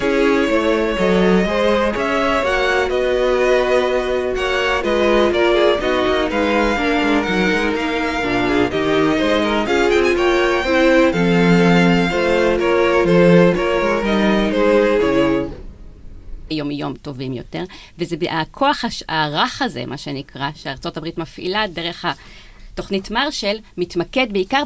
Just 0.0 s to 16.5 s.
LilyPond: <<
  \new Staff \with { instrumentName = "violin" } { \time 4/4 \tempo 4 = 124 cis''2 dis''2 | e''4 fis''4 dis''2~ | dis''4 fis''4 dis''4 d''4 | dis''4 f''2 fis''4 |
f''2 dis''2 | f''8 g''16 gis''16 g''2 f''4~ | f''2 cis''4 c''4 | cis''4 dis''4 c''4 cis''4 | }
  \new Staff \with { instrumentName = "violin" } { \time 4/4 gis'4 cis''2 c''4 | cis''2 b'2~ | b'4 cis''4 b'4 ais'8 gis'8 | fis'4 b'4 ais'2~ |
ais'4. gis'8 g'4 c''8 ais'8 | gis'4 cis''4 c''4 a'4~ | a'4 c''4 ais'4 a'4 | ais'2 gis'2 | }
  \new Staff \with { instrumentName = "viola" } { \time 4/4 e'2 a'4 gis'4~ | gis'4 fis'2.~ | fis'2 f'2 | dis'2 d'4 dis'4~ |
dis'4 d'4 dis'2 | f'2 e'4 c'4~ | c'4 f'2.~ | f'4 dis'2 e'4 | }
  \new Staff \with { instrumentName = "cello" } { \time 4/4 cis'4 a4 fis4 gis4 | cis'4 ais4 b2~ | b4 ais4 gis4 ais4 | b8 ais8 gis4 ais8 gis8 fis8 gis8 |
ais4 ais,4 dis4 gis4 | cis'8 c'8 ais4 c'4 f4~ | f4 a4 ais4 f4 | ais8 gis8 g4 gis4 cis4 | }
>>